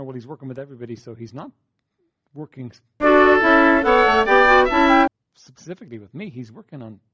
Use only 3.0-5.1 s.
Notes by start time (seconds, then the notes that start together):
3.00 D4 F#4 A4 D5
3.40 C#4 E4 E5
3.82 B3 A4 C#5 F#5
4.05 A3
4.25 B3 G4 D5 G5
4.46 F#4
4.64 E4 E5 A5
4.71 C#4
4.89 G5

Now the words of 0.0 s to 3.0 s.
know, well, he's working with everybody, so he's not working